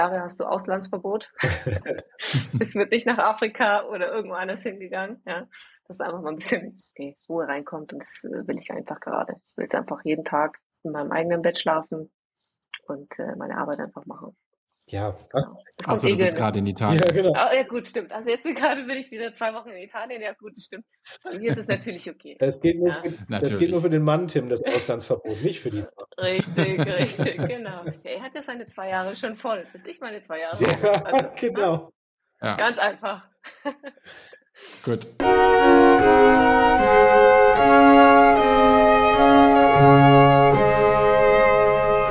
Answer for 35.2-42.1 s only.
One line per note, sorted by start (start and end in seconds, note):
35.20 35.59 D#4
35.20 35.60 F#4
35.20 36.00 A#4
35.20 37.56 F#5
35.59 35.98 C#4
35.59 35.99 F4
36.00 36.78 C4
36.00 36.79 D#4
36.00 36.38 G#4
36.38 36.77 A#4
36.77 37.57 G#3
36.77 42.11 G#4
36.77 37.56 C5
37.56 38.37 C#4
37.56 38.34 C#5
37.56 38.35 F5
38.35 39.14 C4
38.35 39.14 D#5
38.35 39.54 D#5
39.14 39.73 C#4
39.14 40.54 F5
39.54 40.53 C#5
39.74 40.53 C#3
40.53 42.11 G#3
40.53 42.11 C5
40.53 42.11 D#5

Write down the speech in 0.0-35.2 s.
Jahre hast du Auslandsverbot. es wird nicht nach Afrika oder irgendwo anders hingegangen, ja. Dass einfach mal ein bisschen okay, Ruhe reinkommt und das will ich einfach gerade. Ich will jetzt einfach jeden Tag in meinem eigenen Bett schlafen und äh, meine Arbeit einfach machen. Ja, was? Also du bist gerade in Italien. Ja, genau. Oh, ja, gut, stimmt. Also jetzt bin gerade bin ich wieder zwei Wochen in Italien. Ja, gut, stimmt. Bei mir ist es natürlich okay. Das geht nur, ja. für, das geht nur für den Mann, Tim, das Auslandsverbot, nicht für die Frau. Richtig, richtig, genau. Ja, er hat ja seine zwei Jahre schon voll, bis ich meine zwei Jahre. Ja, also, genau. Ja. Ganz einfach. Gut.